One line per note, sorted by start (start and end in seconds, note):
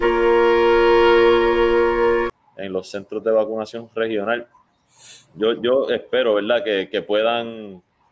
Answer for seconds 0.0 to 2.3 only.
0.00 2.30 A#3
0.00 2.30 F4
0.00 2.30 A#4
0.00 2.30 C#5